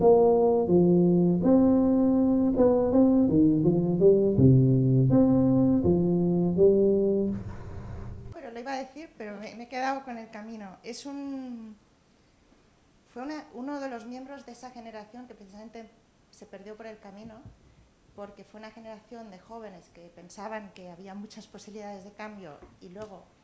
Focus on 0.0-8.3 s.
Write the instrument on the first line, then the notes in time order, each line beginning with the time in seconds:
tuba
0.00 A#3
0.68 F3
1.43 C4
2.56 B3
2.92 C4
3.28 D#3
3.63 F3
3.99 G3
4.37 C3
5.10 C4
5.83 F3
6.56 G3